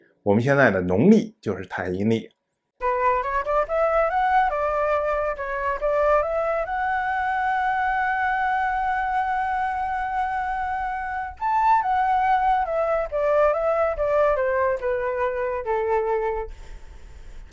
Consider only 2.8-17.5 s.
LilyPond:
\new Staff \with { instrumentName = "flute" } { \time 4/4 \tempo 4 = 140 b'4 cis''8 d''8 e''4 fis''4 | d''2 cis''4 d''4 | e''4 fis''2.~ | fis''1~ |
fis''1 | a''4 fis''2 e''4 | d''4 e''4 d''4 c''4 | b'2 a'2 | }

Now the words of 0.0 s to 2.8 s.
我们现在的农历就是太阴历。